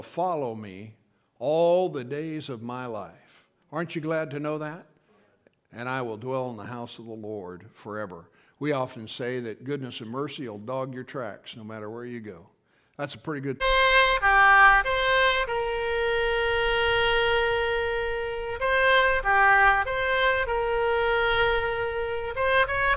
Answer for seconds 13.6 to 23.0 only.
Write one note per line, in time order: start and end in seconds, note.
13.60 14.20 C5
14.21 14.83 G4
14.84 15.46 C5
15.47 18.59 A#4
18.60 19.22 C5
19.23 19.85 G4
19.85 20.46 C5
20.46 22.34 A#4
22.35 22.66 C5
22.67 22.97 C#5